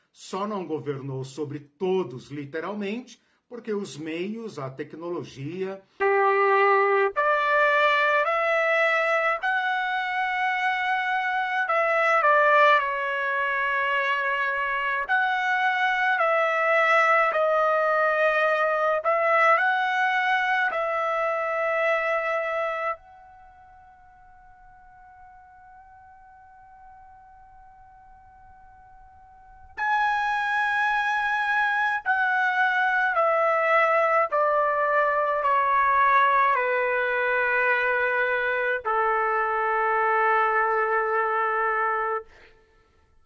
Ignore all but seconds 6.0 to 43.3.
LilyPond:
\new Staff \with { instrumentName = "trumpet" } { \time 4/4 \tempo 4 = 53 g'4 d''4 e''4 fis''4~ | fis''4 e''8 d''8 cis''2 | fis''4 e''4 dis''4. e''8 | fis''4 e''2 fis''4~ |
fis''1~ | fis''4 gis''2 fis''4 | e''4 d''4 cis''4 b'4~ | b'4 a'2. | }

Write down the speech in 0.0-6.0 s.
Só não governou sobre todos, literalmente, porque os meios, a tecnologia,